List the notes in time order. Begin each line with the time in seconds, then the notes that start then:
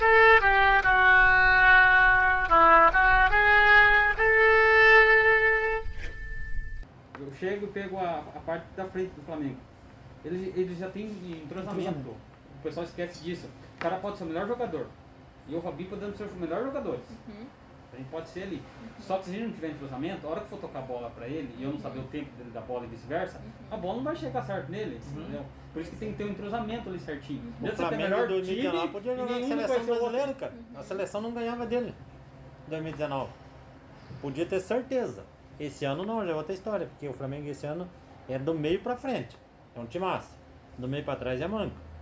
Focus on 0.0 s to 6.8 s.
0.00 A4
0.41 G4
0.83 F#4
2.48 E4
2.93 F#4
3.30 G#4
4.17 A4